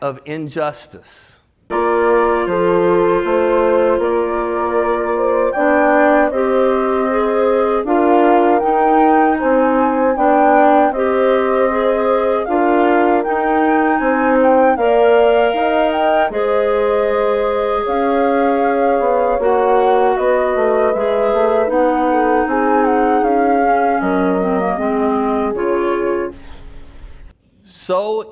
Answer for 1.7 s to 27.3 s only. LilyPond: <<
  \new Staff \with { instrumentName = "flute" } { \time 4/4 \tempo 4 = 78 d''4 c''2 d''4~ | d''4 g''4 dis''2 | f''4 g''4 gis''4 g''4 | dis''2 f''4 g''4 |
gis''8 g''8 f''4. g''8 dis''4~ | dis''4 f''2 fis''4 | dis''4 e''4 fis''4 gis''8 fis''8 | f''4 dis''2 cis''4 | }
  \new Staff \with { instrumentName = "horn" } { \time 4/4 ais'4 a'4 c''4 ais'4~ | ais'8 c''8 d''4 c''2 | ais'2 c''4 d''4 | c''2 ais'2 |
c''4 d''4 dis''4 c''4~ | c''4 cis''2. | b'2~ b'8 a'8 gis'4~ | gis'4 ais'4 gis'2 | }
  \new Staff \with { instrumentName = "clarinet" } { \time 4/4 f'1~ | f'4 d'4 g'4 gis'4 | f'4 dis'2 d'4 | g'4 gis'4 f'4 dis'4~ |
dis'4 ais'2 gis'4~ | gis'2. fis'4~ | fis'4 gis'4 dis'2~ | dis'8 cis'4 c'16 ais16 c'4 f'4 | }
  \new Staff \with { instrumentName = "bassoon" } { \time 4/4 ais4 f4 a4 ais4~ | ais4 b4 c'2 | d'4 dis'4 c'4 b4 | c'2 d'4 dis'4 |
c'4 ais4 dis'4 gis4~ | gis4 cis'4. b8 ais4 | b8 a8 gis8 a8 b4 c'4 | cis'4 fis4 gis4 cis4 | }
>>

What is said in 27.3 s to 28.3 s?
so